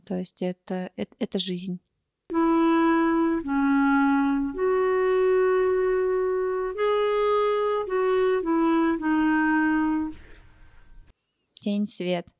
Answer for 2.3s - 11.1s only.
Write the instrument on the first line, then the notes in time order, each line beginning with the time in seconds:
clarinet
2.30 E4
3.42 C#4
4.54 F#4
6.75 G#4
7.87 F#4
8.42 E4
8.98 D#4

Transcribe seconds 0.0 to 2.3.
То есть это, это, это жизнь.